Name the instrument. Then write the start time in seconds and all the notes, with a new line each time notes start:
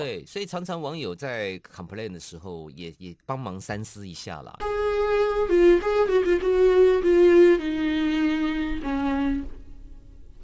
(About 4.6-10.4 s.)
viola
4.60 G#4
5.49 F4
5.81 G#4
6.08 F#4
6.24 F4
6.41 F#4
7.02 F4
7.59 D#4
8.82 C#4